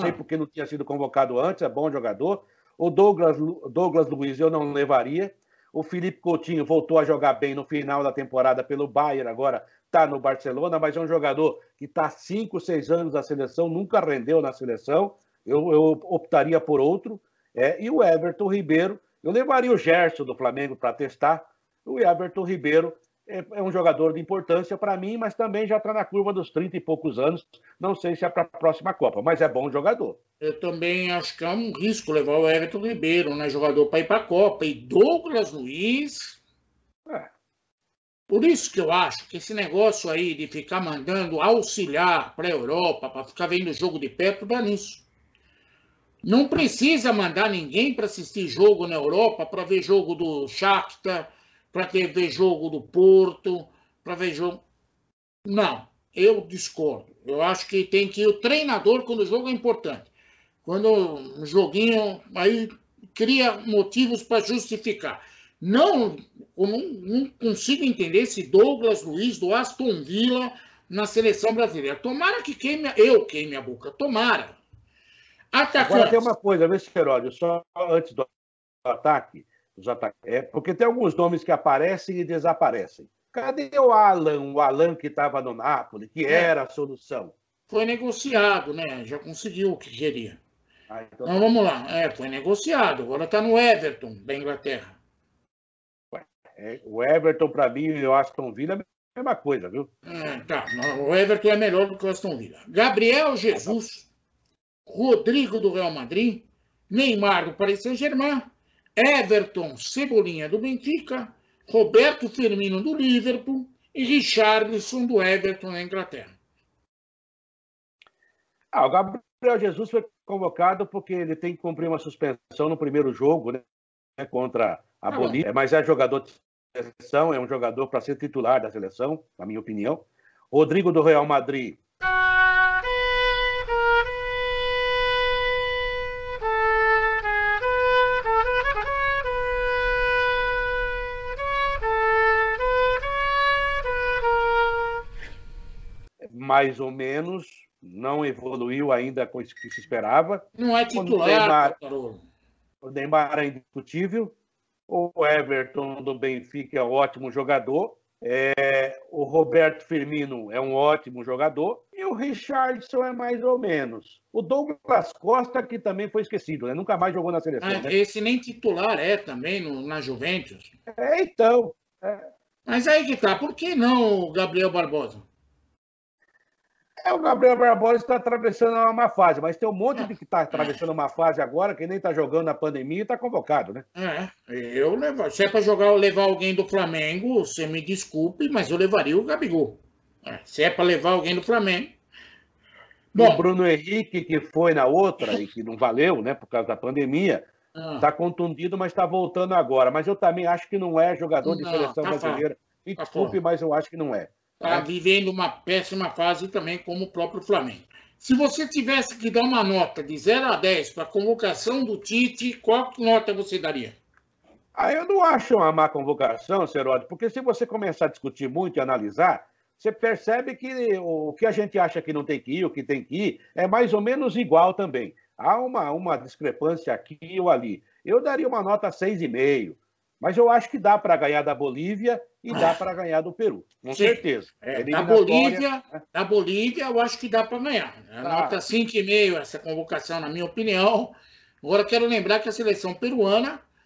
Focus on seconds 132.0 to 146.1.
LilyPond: \new Staff \with { instrumentName = "oboe" } { \time 4/4 \tempo 4 = 147 fis'2 b'2 | ais'4 b'2.~ | b'2~ b'8. a'4~ a'16~ | a'8. gis'4 b'4. a'8 b'16~ |
b'16 cis''16 gis'16 cis''4 b'2~ b'16~ | b'2. cis''4 | a'2 b'4 cis''4~ | cis''4 b'4 ais'2 | }